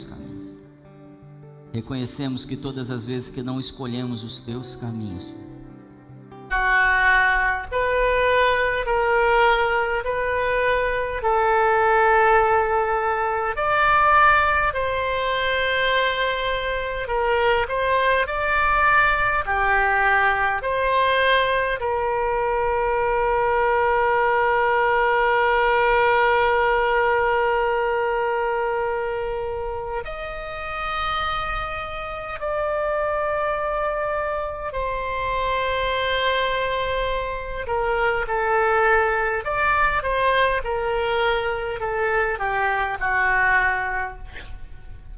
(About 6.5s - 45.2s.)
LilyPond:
\new Staff \with { instrumentName = "oboe" } { \time 4/4 \tempo 4 = 51 fis'4 b'4 ais'4 b'4 | a'2 d''4 c''4~ | c''4 ais'8 c''8 d''4 g'4 | c''4 ais'2.~ |
ais'1 | dis''2 d''2 | c''2~ c''8 ais'8 a'4 | d''8 c''8 ais'4 a'8 g'8 fis'4 | }